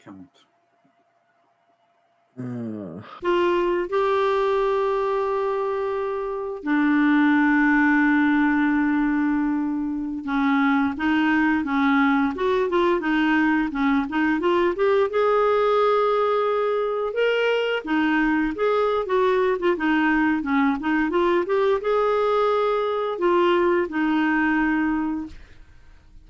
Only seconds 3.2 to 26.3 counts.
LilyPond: \new Staff \with { instrumentName = "clarinet" } { \time 4/4 \tempo 4 = 87 f'4 g'2.~ | g'4 d'2.~ | d'2~ d'16 cis'4 dis'8.~ | dis'16 cis'4 fis'8 f'8 dis'4 cis'8 dis'16~ |
dis'16 f'8 g'8 gis'2~ gis'8.~ | gis'16 ais'4 dis'4 gis'8. fis'8. f'16 | dis'4 cis'8 dis'8 f'8 g'8 gis'4~ | gis'4 f'4 dis'2 | }